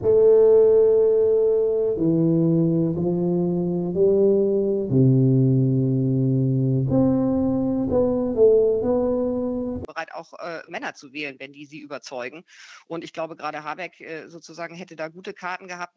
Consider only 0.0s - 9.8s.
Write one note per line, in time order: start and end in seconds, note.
0.01 1.97 A3
1.97 2.95 E3
2.96 3.93 F3
3.93 4.90 G3
4.90 6.86 C3
6.89 7.87 C4
7.90 8.35 B3
8.35 8.82 A3
8.82 9.80 B3